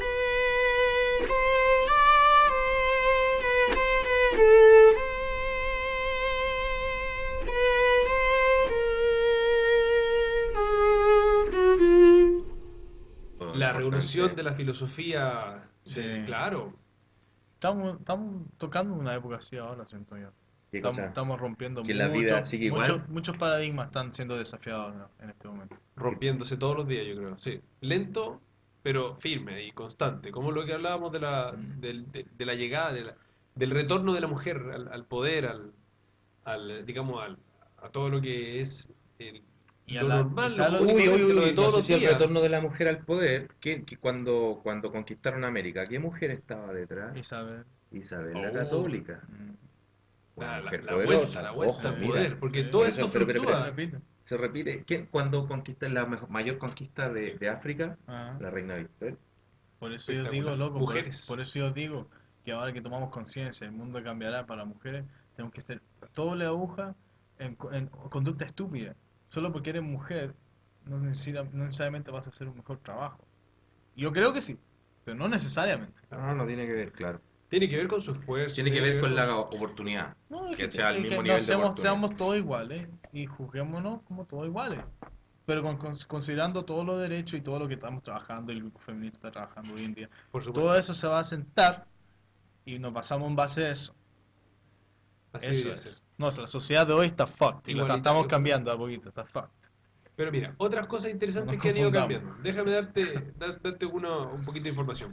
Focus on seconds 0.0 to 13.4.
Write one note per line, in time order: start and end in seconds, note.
0.00 1.24 B4
1.28 1.87 C5
1.87 2.49 D5
2.49 3.41 C5
3.41 3.72 B4
3.75 4.04 C5
4.04 4.35 B4
4.37 4.95 A4
4.95 7.43 C5
7.47 8.06 B4
8.06 8.68 C5
8.69 10.54 A#4
10.54 11.47 G#4
11.52 11.78 F#4
11.78 12.40 F4